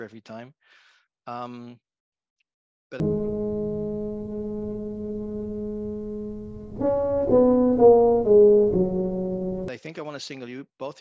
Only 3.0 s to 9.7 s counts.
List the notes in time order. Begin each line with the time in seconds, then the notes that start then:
3.00 G#3
6.80 C#4
7.29 B3
7.78 A#3
8.24 G#3
8.73 F#3